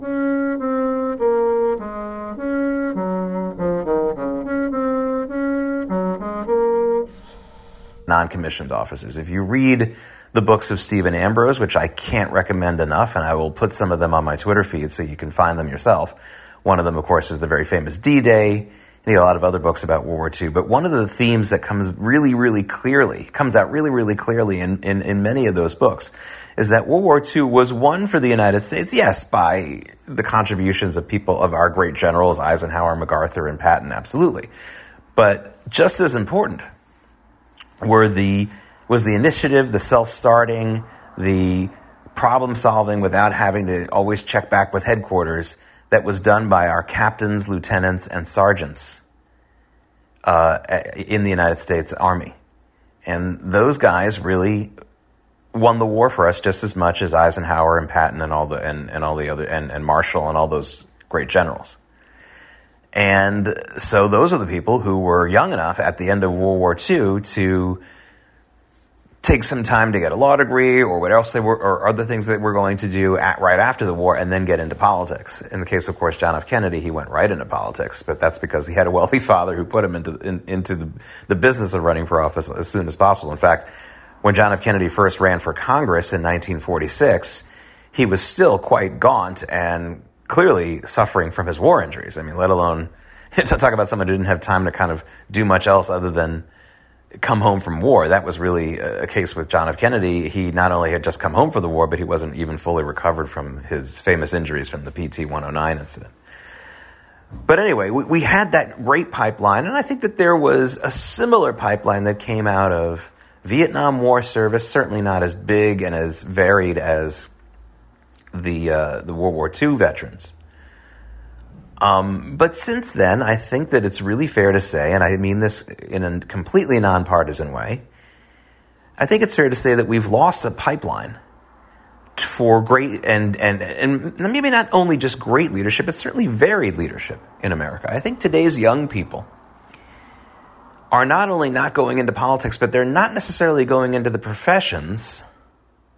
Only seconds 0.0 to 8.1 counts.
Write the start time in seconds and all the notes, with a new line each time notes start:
0.00 C#4
0.58 C4
1.18 A#3
1.78 G#3
2.36 C#4
2.94 F#3
3.57 F3
3.84 D#3
4.15 C#3
4.44 C#4
4.71 C4
5.28 C#4
5.89 F#3
6.19 G#3
6.46 A#3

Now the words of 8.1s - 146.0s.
non-commissioned officers. If you read the books of Stephen Ambrose, which I can't recommend enough, and I will put some of them on my Twitter feed so you can find them yourself. One of them, of course, is the very famous And a lot of other books about World War II. But one of the themes that comes really, really clearly, comes out really, really clearly in, in, in many of those books, is that World War II was won for the United States, yes, by the contributions of people, of our great generals, Eisenhower, MacArthur, and Patton, absolutely. But just as important were the was the initiative, the self starting, the problem solving without having to always check back with headquarters that was done by our captains, lieutenants, and sergeants uh, in the United States Army. And those guys really won the war for us just as much as Eisenhower and Patton and all the and, and all the other and, and Marshall and all those great generals. And so those are the people who were young enough at the end of World War II to take some time to get a law degree or what else they were, or other things that we're going to do at, right after the war and then get into politics. In the case, of course, John F. Kennedy, he went right into politics, but that's because he had a wealthy father who put him into, in, into the, the business of running for office as soon as possible. In fact, when John F. Kennedy first ran for Congress in 1946, he was still quite gaunt and clearly suffering from his war injuries. I mean, let alone talk about someone who didn't have time to kind of do much else other than come home from war. That was really a case with John F. Kennedy. He not only had just come home from the war, but he wasn't even fully recovered from his famous injuries from the PT 109 incident. But anyway, we, we, had that great pipeline, and I think that there was a similar pipeline that came out of Vietnam War service, certainly not as big and as varied as the, uh, the World War II veterans. Um, but since then, I think that it's really fair to say, and I mean this in a completely nonpartisan way, I think it's fair to say that we've lost a pipeline for great and, and, and maybe not only just great leadership, but certainly varied leadership in America. I think today's young people are not only not going into politics, but they're not necessarily going into the professions